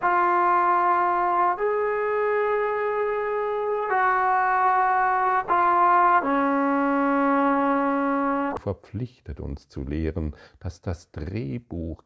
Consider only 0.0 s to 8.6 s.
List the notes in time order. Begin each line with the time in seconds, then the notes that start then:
0.01 F4
1.57 G#4
3.89 F#4
5.49 F4
6.22 C#4